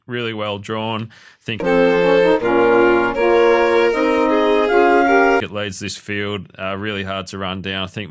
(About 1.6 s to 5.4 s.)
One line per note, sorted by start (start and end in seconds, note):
1.60 2.36 F3
1.60 2.00 C4
1.60 2.39 A4
1.60 2.39 C5
2.00 2.19 C#4
2.21 2.40 D#4
2.39 3.15 A#2
2.39 3.16 C#4
2.39 3.14 F4
2.39 3.14 A#4
3.14 3.91 A#3
3.14 3.92 F4
3.14 4.28 A#4
3.14 3.90 C#5
3.92 4.69 C4
3.92 4.67 D#4
3.92 4.67 D#5
4.29 5.05 G#4
4.67 5.40 C#4
4.67 5.05 F4
4.67 5.40 F5
5.05 5.40 G4
5.05 5.40 A#4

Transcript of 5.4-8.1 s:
it leads this field. Uh, really hard to run down. I think